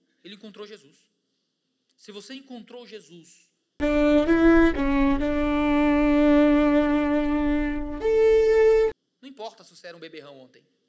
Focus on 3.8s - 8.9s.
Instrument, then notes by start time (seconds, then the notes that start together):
viola
3.80 D4
4.26 E4
4.75 C#4
5.19 D4
8.00 A4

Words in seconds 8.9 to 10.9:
não importa se você era um beberrão ontem.